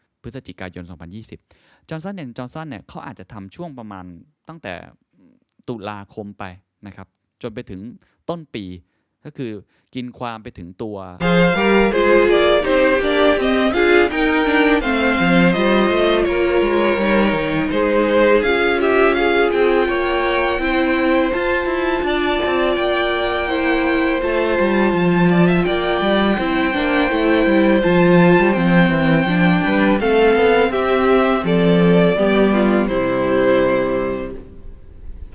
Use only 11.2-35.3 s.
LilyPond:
<<
  \new Staff \with { instrumentName = "violin" } { \time 4/4 \tempo 4 = 83 f''4 c''8 d''8 c''8 d''8 dis''8 f''8 | g''4 f''4 dis''4 cis''4~ | cis''4 c''4 f''8 e''8 f''8 g''8~ | g''2 a''2 |
g''2 a''2 | g''2. a''4 | g''2 f''4 e''4 | d''2 c''2 | }
  \new Staff \with { instrumentName = "violin" } { \time 4/4 c''8 ais'8 gis'4 g'4. gis'8 | ais'4 c''2 ais'4~ | ais'4 gis'4. g'8 gis'4 | cis''4 c''2 d''4~ |
d''4 c''2~ c''8 d''16 e''16 | d''4 c''2.~ | c''4. b'8 a'4 g'4 | a'4 g'8 f'8 e'2 | }
  \new Staff \with { instrumentName = "viola" } { \time 4/4 gis'8 g'8 f'4 dis'8 d'8 c'8 f'8 | dis'8 d'8 c'4 f'2 | dis'2 f'2~ | f'4 e'4 f'2~ |
f'4 e'4 f'2~ | f'4 e'8 d'8 e'4 f'4 | c'4 d'4 c'2~ | c'4 b4 g2 | }
  \new Staff \with { instrumentName = "cello" } { \time 4/4 f8 g8 gis8 ais8 c'8 ais8 c'8 d'8 | dis'4 a8 f8 g8 a8 ais8 gis8 | g8 dis8 gis4 cis'4. c'8 | ais4 c'4 f'8 e'8 d'8 c'8 |
ais2 a8 g8 f4 | ais8 g8 c'8 ais8 a8 g8 f8. g16 | f8 e8 f8 g8 a8 b8 c'4 | f4 g4 c2 | }
>>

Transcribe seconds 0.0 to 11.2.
พฤศจิกายน 2020จอห์นสันแอนด์จอร์นสันเนี่ยเขาอาจจะทำช่วงประมาณ ตั้งแต่ตุลาคมไปนะครับจนไปถึงต้นปีก็คือกินความไปถึงตัว